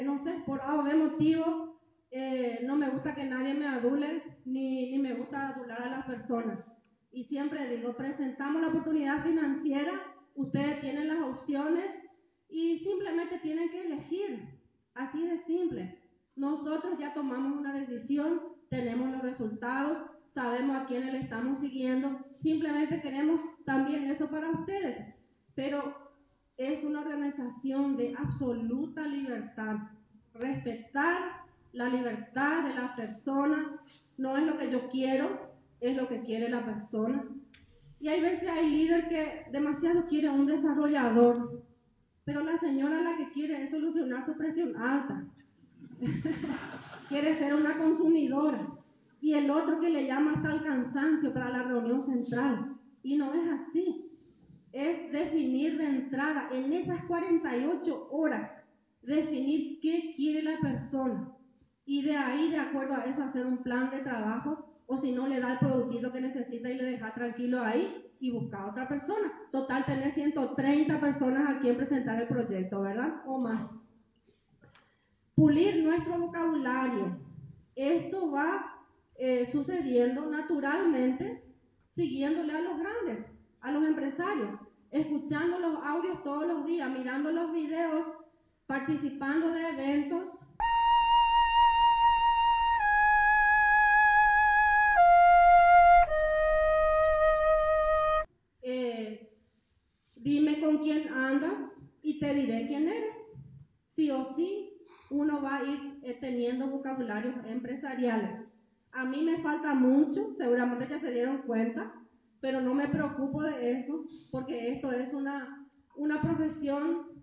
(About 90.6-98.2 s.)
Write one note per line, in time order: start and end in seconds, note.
90.60 92.78 A#5
92.78 94.96 G#5
94.96 96.05 F5
96.06 98.25 D#5